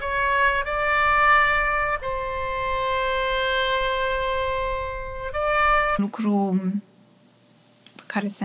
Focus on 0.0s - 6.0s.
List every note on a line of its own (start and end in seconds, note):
0.00 0.65 C#5
0.65 1.98 D5
2.01 5.33 C5
5.33 5.98 D5